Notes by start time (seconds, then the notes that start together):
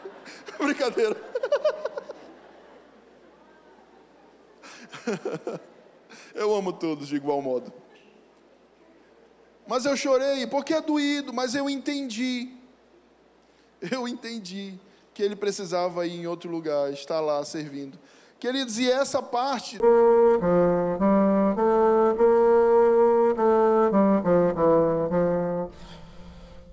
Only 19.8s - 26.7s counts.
19.80 A#3
20.40 F3
20.98 G3
21.55 A3
22.17 A#3
23.36 A3
23.91 G3
24.24 F3
24.54 E3
25.09 F3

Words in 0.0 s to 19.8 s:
Brincadeira. Eu amo todos de igual modo. Mas eu chorei, porque é doído, mas eu entendi. Eu entendi que ele precisava ir em outro lugar, estar lá servindo. Queridos, e essa parte